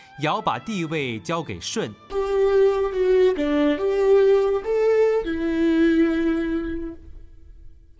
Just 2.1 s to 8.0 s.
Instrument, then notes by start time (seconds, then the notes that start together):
viola
2.10 G4
2.92 F#4
3.36 D4
3.78 G4
4.64 A4
5.24 E4